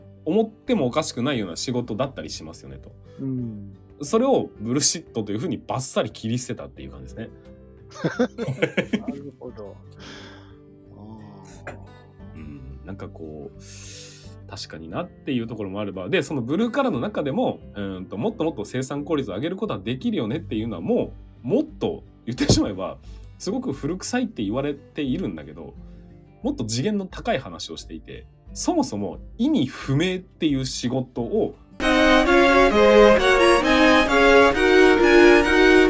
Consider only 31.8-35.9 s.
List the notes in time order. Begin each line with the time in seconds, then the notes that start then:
31.80 C4 D#4 D#5 F#5
32.24 C#4 F4 C#5 F5
32.49 F#4
32.70 G#3 G#4 C5 D#5
33.16 A#3 F#4 C#5 F#5
33.39 F4 A#5
33.59 C4 D#4 D#5 G#5
34.06 C#4 G#4 C#5 F5
34.52 D#4 F#4 A#4 F#5
34.97 D4 F4 G#5
35.43 D#4 F#4 F#5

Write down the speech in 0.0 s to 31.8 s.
思ってもおかしくないような仕事だったりしますよねと。うん。それをブルシットというふうにバッサリ切り捨てたっていう感じですね。なるほど。あうん、なんかこう、確かになっていうところもあれば、で、そのブルーカラーの中でも、うんともっともっと生産効率を上げることはできるよねっていうのはもう、もっと言ってしまえば、すごく古臭いって言われているんだけど、もっと次元の高い話をしていて、そもそも意味不明っていう仕事を